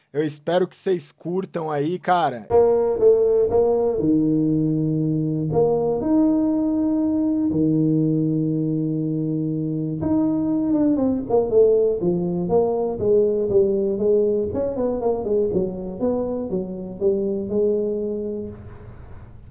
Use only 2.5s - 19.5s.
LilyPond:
\new Staff \with { instrumentName = "tuba" } { \time 4/4 \tempo 4 = 120 ais4 a4 ais4 dis4~ | dis2 ais4 dis'4~ | dis'2 dis2~ | dis2. dis'4~ |
dis'8 d'8 c'8 ais8 a4 f4 | ais4 gis4 g4 gis4 | cis'8 b8 ais8 gis8 fis4 b4 | fis4 g4 gis2 | }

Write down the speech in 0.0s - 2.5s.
Eu espero que vocês curtam aí, cara.